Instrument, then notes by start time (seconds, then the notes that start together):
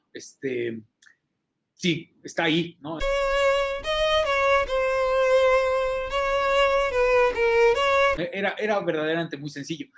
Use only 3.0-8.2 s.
violin
3.00 C#5
3.84 D#5
4.24 C#5
4.67 C5
6.10 C#5
6.91 B4
7.34 A#4
7.74 C#5